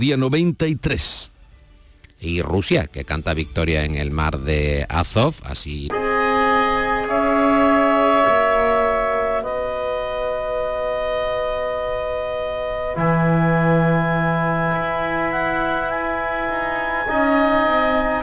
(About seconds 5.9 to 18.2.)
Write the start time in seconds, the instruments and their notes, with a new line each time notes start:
5.90 double bass C4, trombone G#4, oboe D#5, clarinet G#5
7.07 double bass C#4, oboe C#5, clarinet E5
8.24 double bass A#3, trombone F#4
9.42 double bass B3, oboe B4, clarinet D#5
12.94 double bass E3, trombone E4, clarinet G#5
14.73 double bass E4
15.31 clarinet F#5
15.89 clarinet G#5
16.48 double bass D#4
17.07 double bass C#4, trombone D#4, oboe D#5
17.66 double bass C4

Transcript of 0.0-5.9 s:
día 93 y Rusia, que canta victoria en el mar de Azov, así